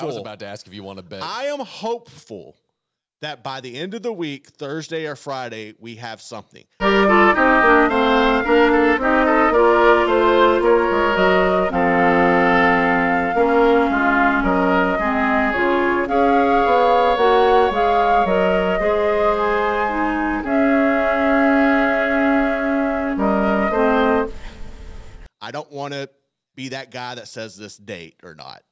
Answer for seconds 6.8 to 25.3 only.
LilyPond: <<
  \new Staff \with { instrumentName = "flute" } { \time 4/4 \tempo 4 = 110 d''4 dis''4 f''2 | dis''4 d''4 c''4 cis''4 | dis''4 f''2.~ | f''2 dis''2 |
cis''4 f''2 fis''4 | f''4 dis''2 gis''4~ | gis''4 e''2.~ | e''2 dis''2 | }
  \new Staff \with { instrumentName = "oboe" } { \time 4/4 ais'8 a'8 g'4 c''4 ais'8 a'8 | g'8 a'8 ais'4 c''4 ais'4~ | ais'4 a'2. | ais'4 f'4 ais'4 gis'4~ |
gis'4 cis''2.~ | cis''2 c''2~ | c''4 gis'2.~ | gis'2 ais'4 c''4 | }
  \new Staff \with { instrumentName = "clarinet" } { \time 4/4 g'8 f'8 dis'8 d'8 c'4 d'4 | dis'4 f'2. | fis'4 c'2. | cis'2. c'4 |
f'4 gis'2 fis'4 | gis'4 ais'4 gis'2 | dis'4 cis'2.~ | cis'2. c'4 | }
  \new Staff \with { instrumentName = "bassoon" } { \time 4/4 g4 c'8 ais8 a4 ais4 | c'4 ais4 a4 ais8 gis8 | fis4 f2. | ais4 gis4 fis4 gis4 |
cis4 cis'4 b4 ais4 | gis4 fis4 gis2~ | gis4 cis'2.~ | cis'2 g4 a4 | }
>>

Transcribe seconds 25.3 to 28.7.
I don't want to be that guy that says this date or not.